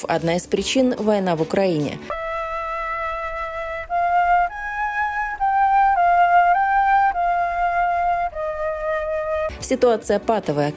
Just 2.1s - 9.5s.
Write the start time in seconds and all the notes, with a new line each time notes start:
2.10 E5
3.89 F5
4.49 G#5
5.39 G5
5.95 F5
6.53 G5
7.13 F5
8.31 D#5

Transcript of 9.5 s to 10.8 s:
Ситуация патовая.